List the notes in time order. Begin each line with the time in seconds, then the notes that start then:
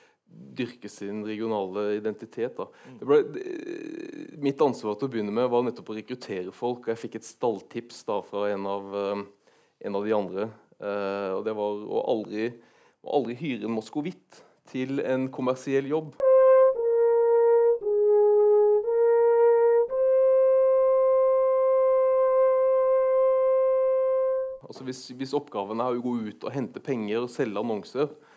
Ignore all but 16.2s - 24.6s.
16.20 C5
16.75 A#4
17.81 G#4
18.83 A#4
19.88 C5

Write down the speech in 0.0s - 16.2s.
dyrke sin regionale identitet. Ble, mitt ansvar til å begynne med var nettopp å rekruttere folk. og Jeg fikk et stalltips da fra en av, uh, en av de andre. Uh, og Det var å aldri, å aldri hyre en moskovitt til en kommersiell jobb.